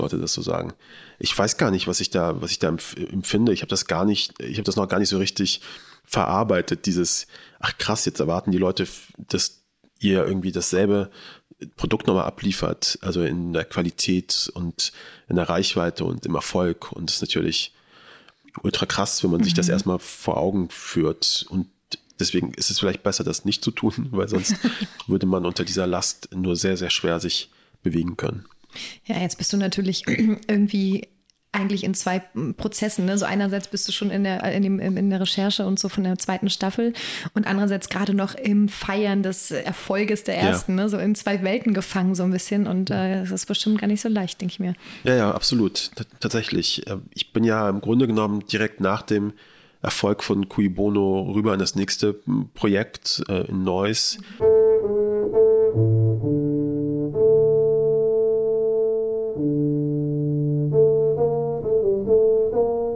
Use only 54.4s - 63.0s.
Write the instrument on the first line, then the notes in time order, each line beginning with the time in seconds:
tuba
54.40 A3
54.82 G#3
55.32 A3
55.73 A2
56.22 D3
57.13 A3
59.36 D3
60.71 A3
61.16 A#3
61.63 A3
61.82 G3
62.06 A3
62.52 A#3